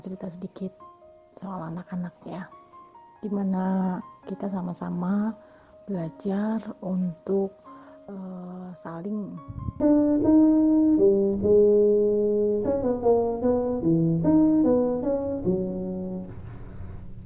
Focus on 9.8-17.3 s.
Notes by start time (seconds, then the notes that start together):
9.80 D4
10.23 D#4
10.98 G3
11.42 G#3
12.64 C#4
12.82 B3
13.02 A#3
13.41 B3
13.81 E3
14.23 D#4
14.63 B3
15.02 C#4
15.45 F#3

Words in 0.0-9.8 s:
cerita sedikit soal anak-anak ya di mana kita sama-sama belajar untuk uh, saling